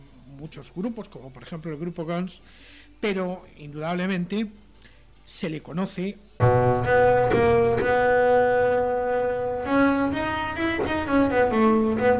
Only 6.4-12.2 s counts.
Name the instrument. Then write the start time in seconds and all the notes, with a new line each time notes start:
double bass
6.40 B2
6.84 B3
7.32 A#3
7.80 B3
9.65 C#4
10.12 D#4
10.56 E4
10.86 D#4
11.07 C#4
11.30 B3
11.51 A3
11.98 B3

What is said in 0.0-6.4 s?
muchos grupos, como por ejemplo el grupo Guns, pero indudablemente se le conoce